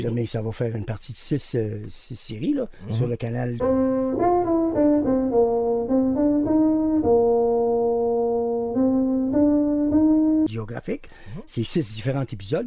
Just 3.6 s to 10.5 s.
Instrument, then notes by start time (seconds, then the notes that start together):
tuba
3.60 C4
4.19 F4
4.44 E4
4.74 D4
5.04 C4
5.31 A#3
5.88 C4
6.15 D4
6.45 D#4
7.03 A#3
8.74 C4
9.32 D4
9.91 D#4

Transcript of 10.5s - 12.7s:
géographique. C'est six différents épisodes.